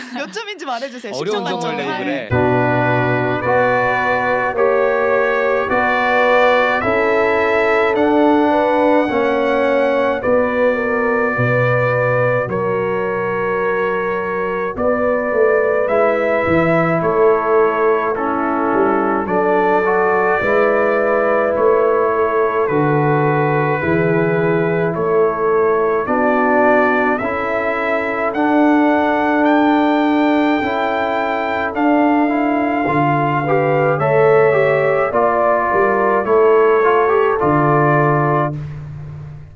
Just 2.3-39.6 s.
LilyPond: <<
  \new Staff \with { instrumentName = "trumpet" } { \time 4/4 \tempo 4 = 53 b'4 d''4 cis''4 d''4 | e''4 fis''2 d''4~ | d''4 cis''2 d''4 | e''4 cis''4 a'4 d''4~ |
d''4 cis''4 b'2 | cis''4 d''4 e''4 fis''4 | g''2 f''2 | e''4 d''4 cis''4 d''4 | }
  \new Staff \with { instrumentName = "horn" } { \time 4/4 fis'4 b'4 cis''4 b'4 | a'4. b'8 cis''4 b'8 ais'8 | b'4 ais'2 b'4~ | b'4 a'4 e'4 a'4 |
b'4. a'4. gis'4 | a'4 fis'4 a'2~ | a'2.~ a'8 b'8 | cis''4 d''8 ais'8 a'2 | }
  \new Staff \with { instrumentName = "trombone" } { \time 4/4 d'4 fis'4 g'4 fis'4 | e'4 d'4 cis'4 fis'4~ | fis'1 | e'2 cis'4 d'8 fis'8 |
e'2 fis'4 e'4~ | e'4 d'4 e'4 d'4~ | d'4 e'4 d'8 e'8 f'8 g'8 | a'8 g'8 f'4 e'8 f'16 g'16 f'4 | }
  \new Staff \with { instrumentName = "tuba" } { \time 4/4 b,4 b4 ais4 b4 | cis'4 d'4 ais4 b4 | b,4 fis2 b8 a8 | gis8 e8 a4. g8 fis4 |
gis4 a4 d4 e4 | a4 b4 cis'4 d'4~ | d'4 cis'4 d'4 d4 | a4 ais8 g8 a4 d4 | }
>>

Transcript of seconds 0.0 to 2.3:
몇 점인지 말해주세요. 어려운 점을 내고 그래.